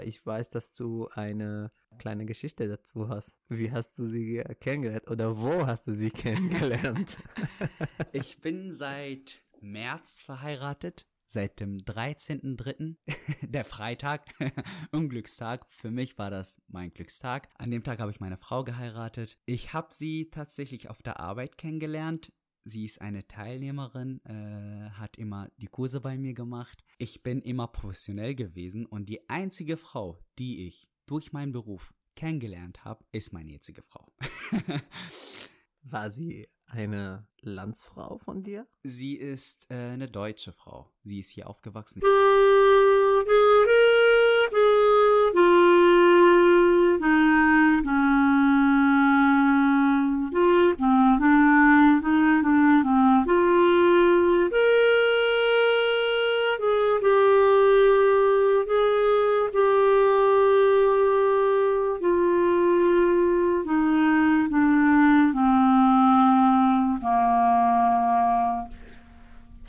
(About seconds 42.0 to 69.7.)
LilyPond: \new Staff \with { instrumentName = "clarinet" } { \time 4/4 \tempo 4 = 72 g'4. gis'8 ais'4 gis'4 | f'2 dis'4 cis'4~ | cis'2 f'8 c'8 d'4 | dis'8 d'8 c'8 f'4. ais'4~ |
ais'4. gis'8 g'2 | gis'4 g'2. | f'2 dis'4 d'4 | c'2 ais2 | }